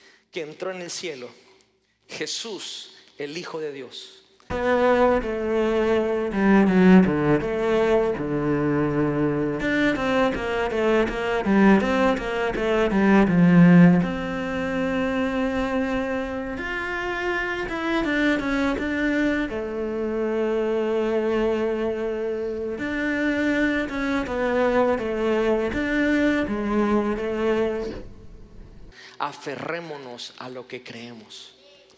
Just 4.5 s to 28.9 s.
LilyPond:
\new Staff \with { instrumentName = "cello" } { \time 4/4 \tempo 4 = 82 b4 a4. g8 fis8 d8 | a4 d2 d'8 c'8 | ais8 a8 ais8 g8 c'8 ais8 a8 g8 | f4 c'2.~ |
c'8 f'4. e'8 d'8 cis'8 d'8~ | d'8 a2.~ a8~ | a4 d'4. cis'8 b4 | a4 d'4 gis4 a4 | }